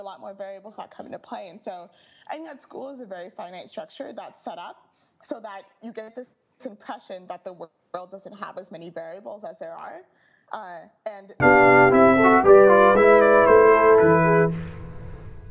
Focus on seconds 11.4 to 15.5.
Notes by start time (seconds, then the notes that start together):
11.40 B3 D4 G4 F5
11.90 C4 E4 E5
12.16 A4
12.23 F#4
12.43 G3 G4 B4 D5
12.68 F4
12.93 G#3 E4 E5
13.21 D5
13.46 A3 C5
13.71 A4
13.98 E3 B4
14.24 G#4